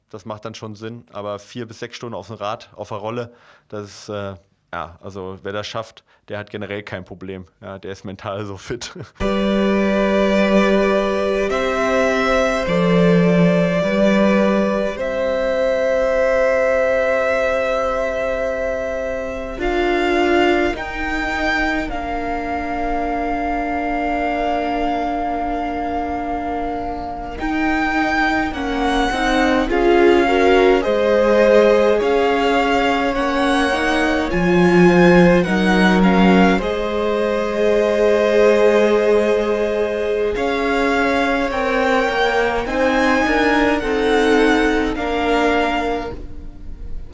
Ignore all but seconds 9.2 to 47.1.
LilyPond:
<<
  \new Staff \with { instrumentName = "violin" } { \time 4/4 \tempo 4 = 52 d''2 e''4 d''4~ | d''4 e''2.~ | e''4 f''4 g''4 f''4~ | f''2.~ f''8. g''16~ |
g''8. fis''4 f''4 dis''4 f''16~ | f''8. fis''4 gis''4 fis''8 f''8 dis''16~ | dis''2. f''4 | g''4 gis''4 fis''4 f''4 | }
  \new Staff \with { instrumentName = "violin" } { \time 4/4 b'2 c''2 | b'4 c''2.~ | c''4 ais'2.~ | ais'1~ |
ais'4.~ ais'16 gis'8 ais'8 c''4 cis''16~ | cis''2~ cis''16 c''8 ais'4 c''16~ | c''2. cis''4~ | cis''4 c''8 ais'8 a'4 ais'4 | }
  \new Staff \with { instrumentName = "viola" } { \time 4/4 g'2. a'4 | g'1~ | g'4 f'4 dis'4 d'4~ | d'2.~ d'8. dis'16~ |
dis'8. cis'8 dis'8 f'8 fis'8 gis'4~ gis'16~ | gis'8. cis'8 dis'8 f'4 dis'8 cis'8 gis'16~ | gis'1 | ais'4 dis'4 c'4 d'4 | }
  \new Staff \with { instrumentName = "cello" } { \time 4/4 g2 c'4 f4 | g4 c'2.~ | c'4 d'4 dis'4 ais4~ | ais2.~ ais8. dis'16~ |
dis'8. ais8 c'8 cis'4 gis4 cis'16~ | cis'8. ais4 f4 fis4 gis16~ | gis2. cis'4 | c'8 ais8 c'8 d'8 dis'4 ais4 | }
>>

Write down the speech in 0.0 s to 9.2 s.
Das macht dann schon Sinn. Aber vier bis sechs Stunden auf dem Rad, auf der Rolle, das ist, äh, ja, also wer das schafft, der hat generell kein Problem. Ja, der ist mental so fit,